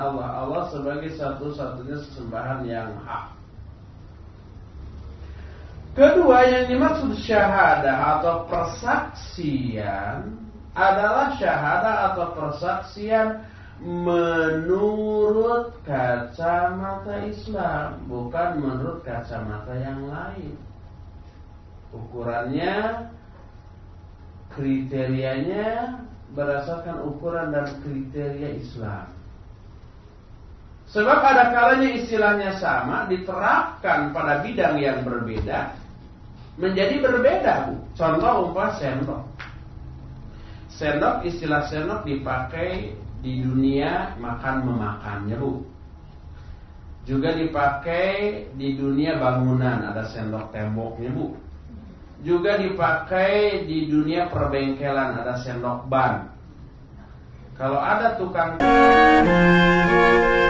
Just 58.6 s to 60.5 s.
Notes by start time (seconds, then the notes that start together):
58.60 A#3 C#4 C#5 F#5
58.93 D#4
59.24 F3 F4 C5 G#5
59.87 A#3 C#5
60.21 C5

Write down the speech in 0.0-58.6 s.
Allah. Allah sebagai satu-satunya sesembahan yang hak. Kedua yang dimaksud syahadah atau persaksian adalah syahadah atau persaksian menurut kacamata Islam, bukan menurut kacamata yang lain. Ukurannya kriterianya berdasarkan ukuran dan kriteria Islam. Sebab ada kalanya istilahnya sama diterapkan pada bidang yang berbeda menjadi berbeda, Bu. Contoh umpah sendok. Sendok istilah sendok dipakai di dunia makan memakannya, Bu. Juga dipakai di dunia bangunan, ada sendok temboknya, Bu juga dipakai di dunia perbengkelan ada sendok ban. Kalau ada tukang